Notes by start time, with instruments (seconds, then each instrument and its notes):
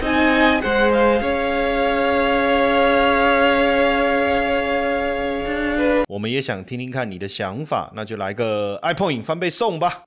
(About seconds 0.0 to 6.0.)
0.00 cello C4, viola D#4, violin D#5 G#5
0.60 cello G#3, viola G#4, violin C5 F#5
0.92 violin F5
1.21 cello C#4, violin C#5
5.45 cello D4
5.77 violin B4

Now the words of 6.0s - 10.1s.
我们也想听听看你的想法，那就来个 iPhone 翻倍送吧。